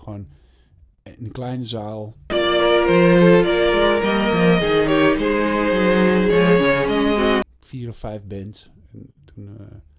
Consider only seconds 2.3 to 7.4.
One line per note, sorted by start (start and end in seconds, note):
2.30 2.88 A#3
2.30 4.01 F4
2.30 2.60 D5
2.30 2.85 D5
2.60 3.17 A#4
2.85 3.45 F3
2.85 3.43 C5
3.20 3.45 A4
3.43 3.72 A#3
3.43 4.59 A#4
3.43 4.00 D5
3.72 4.01 G#3
4.02 4.31 G3
4.02 4.60 A#3
4.02 4.86 D#5
4.32 4.60 F3
4.59 5.17 D#3
4.59 6.30 D#4
4.59 4.88 G#4
4.86 5.17 G4
4.86 5.15 C#5
5.17 5.71 G#3
5.17 7.17 G#4
5.17 6.29 C5
5.71 6.28 F#3
6.29 6.59 F3
6.29 6.58 G#3
6.29 6.86 C#5
6.58 6.87 C#3
6.58 7.15 C#4
6.87 7.42 G#3
6.87 7.42 D#5
7.16 7.42 C4
7.16 7.42 F#4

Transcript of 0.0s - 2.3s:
Gewoon in een kleine zaal,